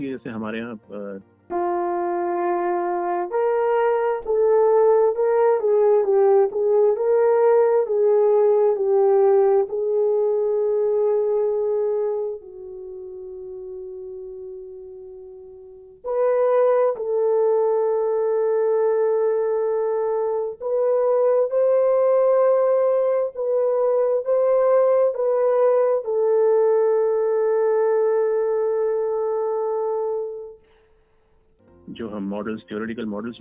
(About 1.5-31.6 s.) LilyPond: \new Staff \with { instrumentName = "horn" } { \time 4/4 \tempo 4 = 66 f'2 ais'4 a'4 | ais'8 gis'8 g'8 gis'8 ais'4 gis'4 | g'4 gis'2. | fis'1 |
b'4 a'2.~ | a'4 b'4 c''2 | b'4 c''4 b'4 a'4~ | a'1 | }